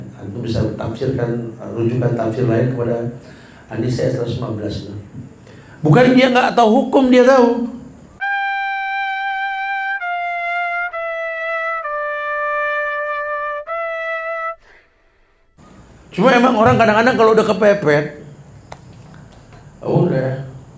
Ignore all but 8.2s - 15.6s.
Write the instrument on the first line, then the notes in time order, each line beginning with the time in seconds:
trumpet
8.20 G5
9.99 F5
10.92 E5
11.82 D5
13.66 E5